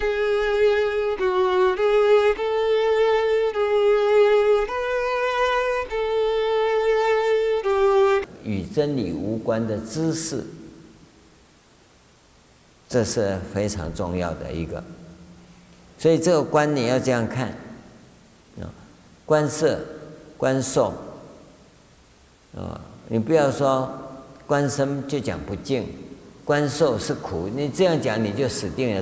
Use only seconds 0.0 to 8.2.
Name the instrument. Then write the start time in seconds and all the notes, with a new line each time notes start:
violin
0.00 G#4
1.19 F#4
1.76 G#4
2.36 A4
3.53 G#4
4.67 B4
5.89 A4
7.63 G4